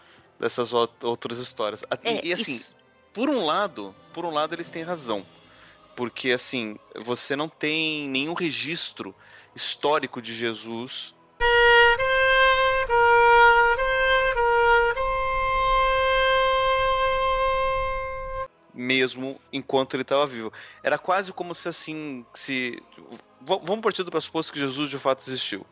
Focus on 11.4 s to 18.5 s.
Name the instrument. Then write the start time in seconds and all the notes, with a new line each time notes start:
oboe
11.40 A#4
11.97 C5
12.89 A#4
13.77 C5
14.35 A#4
14.95 C5